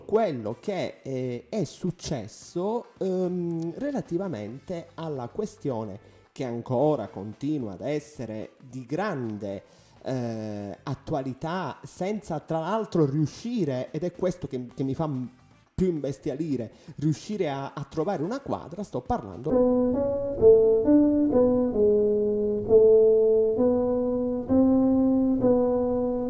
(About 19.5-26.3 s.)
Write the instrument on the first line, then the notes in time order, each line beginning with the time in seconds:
tuba
19.50 B3
19.93 C#4
20.40 A3
20.84 D4
21.32 B3
21.73 G#3
22.68 A3
23.57 B3
24.48 C4
25.40 B3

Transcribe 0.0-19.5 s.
quello che eh, è successo ehm, relativamente alla questione che ancora continua ad essere di grande eh, attualità senza tra l'altro riuscire, ed è questo che, che mi fa più imbestialire, riuscire a, a, trovare una quadra, sto parlando